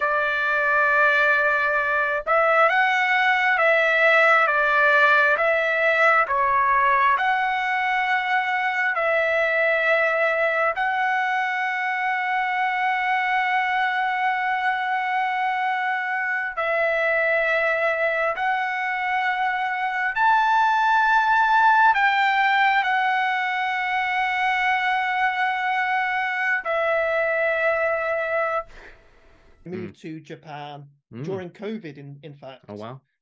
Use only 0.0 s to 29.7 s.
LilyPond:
\new Staff \with { instrumentName = "trumpet" } { \time 4/4 \tempo 4 = 67 d''2~ d''8 e''8 fis''4 | e''4 d''4 e''4 cis''4 | fis''2 e''2 | fis''1~ |
fis''2~ fis''8 e''4.~ | e''8 fis''2 a''4.~ | a''8 g''4 fis''2~ fis''8~ | fis''4.~ fis''16 e''2~ e''16 | }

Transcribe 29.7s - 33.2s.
moved mm. to Japan mm. during COVID, in in fact. Oh wow!